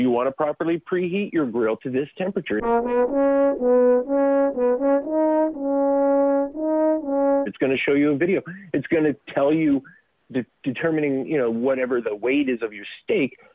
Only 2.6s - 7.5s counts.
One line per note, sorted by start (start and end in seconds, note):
2.61 2.83 A#3
2.83 3.07 B3
3.08 3.57 C#4
3.58 4.04 B3
4.04 4.53 C#4
4.54 4.77 B3
4.77 5.01 C#4
5.03 5.52 D#4
5.53 6.51 C#4
6.54 7.01 D#4
7.01 7.46 C#4